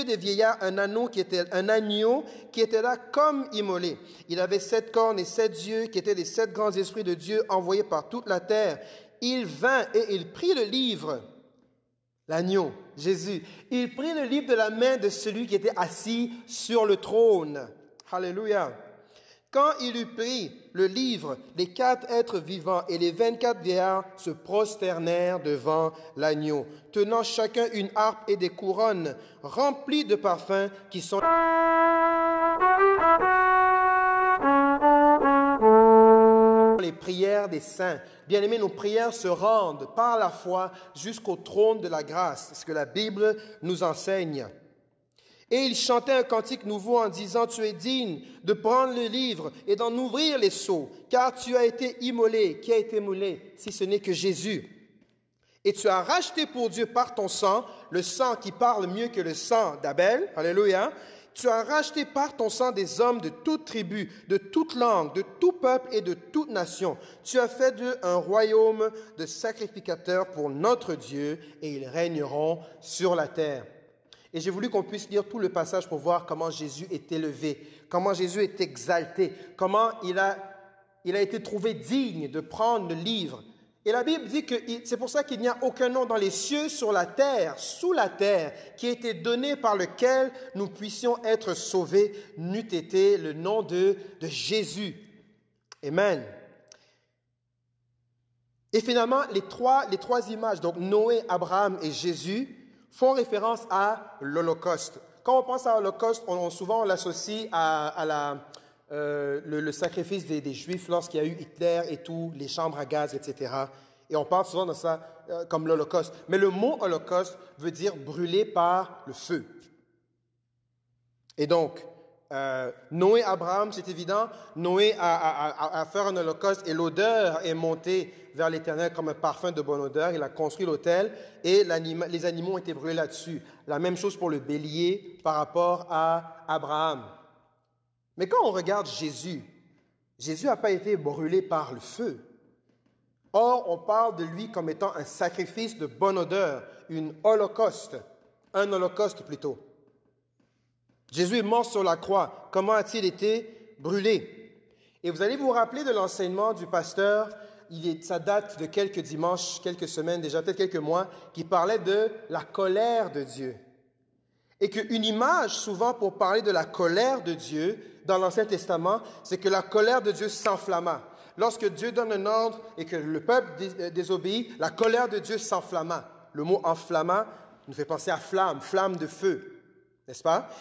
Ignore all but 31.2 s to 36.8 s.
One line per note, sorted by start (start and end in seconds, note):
31.21 32.60 E4
32.60 32.78 F#4
32.78 32.98 G4
32.99 33.19 E4
33.20 34.40 F#4
34.42 34.80 C#4
34.80 35.20 D4
35.22 35.59 C#4
35.59 36.79 A3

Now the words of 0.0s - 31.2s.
des vieillards un agneau qui était un agneau qui était là comme immolé. Il avait sept cornes et sept yeux, qui étaient les sept grands esprits de Dieu envoyés par toute la terre. Il vint et il prit le livre, l'agneau, Jésus. Il prit le livre de la main de celui qui était assis sur le trône. Hallelujah. Quand il eut pris le livre, les quatre êtres vivants et les vingt-quatre vieillards se prosternèrent devant l'agneau, tenant chacun une harpe et des couronnes remplies de parfums qui sont